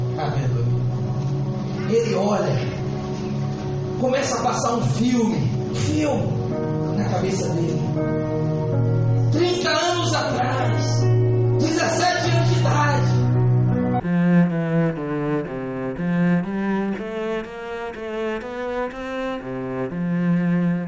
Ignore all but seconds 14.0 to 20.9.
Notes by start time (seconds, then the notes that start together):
14.02 F3
14.50 E3
14.96 D3
15.47 C3
15.97 F3
16.43 G3
16.98 A3
17.44 A#3
17.95 A3
18.41 B3
18.91 C4
19.41 C3
19.89 F3